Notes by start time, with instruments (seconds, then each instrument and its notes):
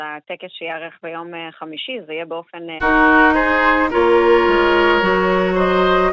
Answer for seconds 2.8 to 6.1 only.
2.80 bassoon D#4, clarinet D#4, oboe F#4, flute A#4
3.33 oboe G#4, flute C5
3.90 bassoon A#3, clarinet F4, oboe A#4, flute C#5
4.47 bassoon G#3
5.01 bassoon F#3, clarinet F#4
5.55 oboe C5, flute D#5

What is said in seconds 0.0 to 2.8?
לטקס שייערך ביום חמישי, זה יהיה באופן